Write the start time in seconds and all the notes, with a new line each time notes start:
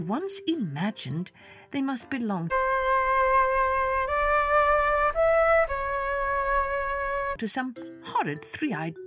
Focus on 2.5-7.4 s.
2.50 C5
4.07 D5
5.14 E5
5.67 C#5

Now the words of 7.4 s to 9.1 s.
to some horrid three eyed,